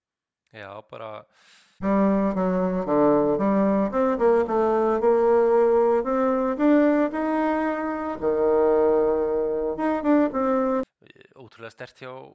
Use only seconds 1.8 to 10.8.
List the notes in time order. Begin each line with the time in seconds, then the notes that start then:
1.81 G3
2.34 F#3
2.85 D3
3.37 G3
3.91 C4
4.18 A#3
4.47 A3
5.00 A#3
6.03 C4
6.57 D4
7.11 D#4
8.20 D#3
9.76 D#4
10.02 D4
10.32 C4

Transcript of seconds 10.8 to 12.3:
ótrúlega stert hjá